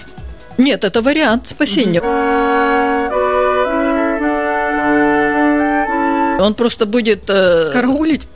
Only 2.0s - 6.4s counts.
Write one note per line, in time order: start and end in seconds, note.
2.00 3.10 A#3
2.00 3.10 C#4
2.00 3.11 C#5
2.00 3.09 F#5
3.09 3.65 B3
3.09 3.65 F#4
3.09 3.93 B4
3.09 3.64 D5
3.64 4.18 C#4
3.64 4.18 E4
3.64 4.19 E5
3.95 6.39 A4
4.18 5.83 D4
4.18 4.74 D4
4.18 5.58 F#5
4.75 5.30 D3
5.32 5.87 D4
5.58 5.85 G5
5.85 6.39 C#4
5.85 6.39 E4
5.85 6.39 A5